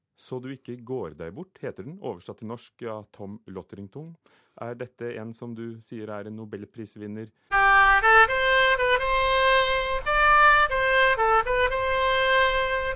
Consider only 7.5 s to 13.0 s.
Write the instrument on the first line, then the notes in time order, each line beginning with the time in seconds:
oboe
7.51 G4
8.02 A4
8.28 C5
8.78 B4
8.99 C5
10.05 D5
10.69 C5
11.17 A4
11.45 B4
11.69 C5